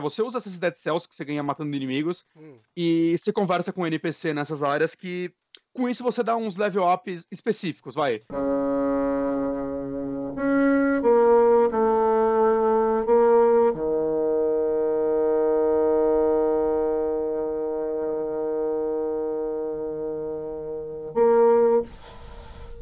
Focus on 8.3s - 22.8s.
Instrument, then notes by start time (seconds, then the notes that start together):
bassoon
8.30 C#3
10.35 C#4
11.02 A#3
11.70 A3
13.06 A#3
13.73 D#3
21.14 A#3